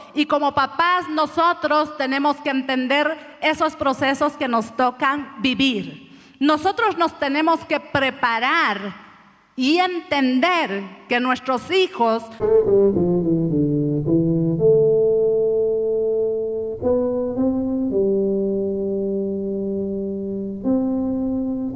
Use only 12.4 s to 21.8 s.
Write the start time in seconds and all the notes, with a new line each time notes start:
12.40 A3
12.66 G3
12.95 F3
13.23 E3
13.50 D3
14.06 E3
14.58 A3
16.82 B3
17.36 C4
17.90 G3
20.63 C4